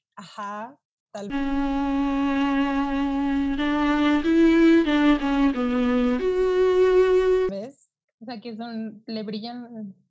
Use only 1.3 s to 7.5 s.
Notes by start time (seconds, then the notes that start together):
1.30 C#4
3.58 D4
4.23 E4
4.85 D4
5.20 C#4
5.54 B3
6.19 F#4